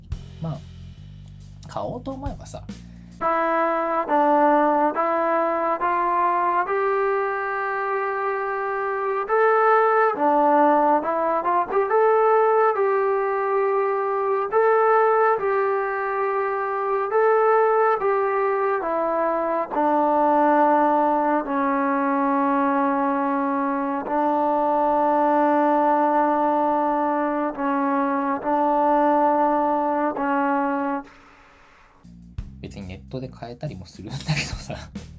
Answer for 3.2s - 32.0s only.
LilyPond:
\new Staff \with { instrumentName = "trombone" } { \time 4/4 \tempo 4 = 69 e'4 d'4 e'4 f'4 | g'2. a'4 | d'4 e'8 f'16 g'16 a'4 g'4~ | g'4 a'4 g'2 |
a'4 g'4 e'4 d'4~ | d'4 cis'2. | d'1 | cis'4 d'2 cis'4 | }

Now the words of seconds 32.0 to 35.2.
別にネットで買えたりもするんだけどさ、